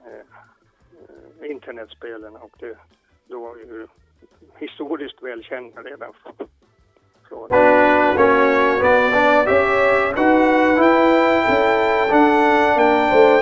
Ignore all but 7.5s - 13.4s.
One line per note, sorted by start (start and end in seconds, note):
7.50 8.14 B3
7.50 8.16 D4
7.50 9.15 F#4
7.50 8.17 B4
8.16 8.81 A#3
8.16 8.79 C#4
8.16 8.82 C#5
8.79 9.12 B3
8.79 9.48 B3
8.79 9.46 D5
9.13 9.45 D4
9.13 9.48 D5
9.45 10.15 C#4
9.45 10.11 G4
9.45 10.14 C#5
9.45 10.12 E5
10.16 10.78 D#4
10.16 10.76 F#4
10.16 11.43 B4
10.16 10.81 F#5
10.76 12.08 E4
10.76 11.44 E4
10.76 12.12 G5
11.43 12.11 C#4
11.43 12.75 A4
12.10 13.41 D4
12.10 12.76 D4
12.10 12.78 F#5
12.76 13.09 A#3
12.76 13.09 A#4
12.76 13.41 G5
13.09 13.41 A3
13.09 13.41 C5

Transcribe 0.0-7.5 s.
med eh, internetspelen och det, då var vi ju historiskt välkända redan från, från